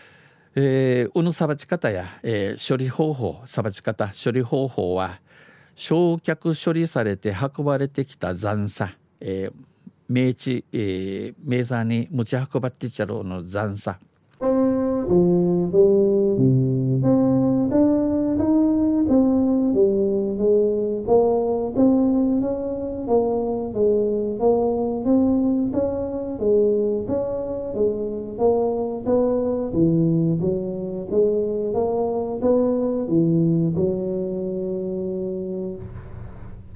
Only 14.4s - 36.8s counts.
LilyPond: \new Staff \with { instrumentName = "tuba" } { \time 4/4 \tempo 4 = 90 c'4 f4 g4 c4 | c'4 d'4 dis'4 c'4 | g4 gis4 ais4 c'4 | cis'4 ais4 gis4 ais4 |
c'4 cis'4 gis4 cis'4 | gis4 ais4 b4 e4 | fis4 gis4 ais4 b4 | e4 fis2. | }